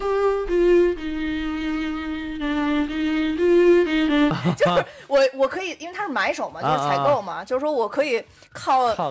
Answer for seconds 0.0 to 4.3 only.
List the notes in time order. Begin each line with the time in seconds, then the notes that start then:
0.00 G4
0.48 F4
0.96 D#4
2.40 D4
2.88 D#4
3.38 F4
3.86 D#4
4.08 D4